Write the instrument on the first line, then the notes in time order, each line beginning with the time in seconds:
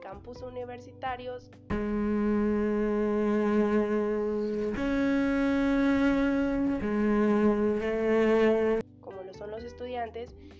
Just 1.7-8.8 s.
cello
1.70 G#3
4.76 C#4
6.81 G#3
7.81 A3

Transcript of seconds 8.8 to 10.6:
como lo son los estudiantes,